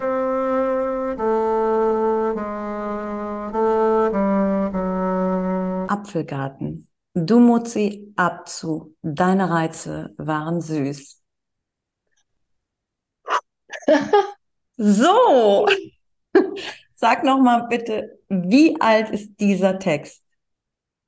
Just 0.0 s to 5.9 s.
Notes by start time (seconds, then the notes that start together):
0.00 C4
1.17 A3
2.35 G#3
3.52 A3
4.11 G3
4.72 F#3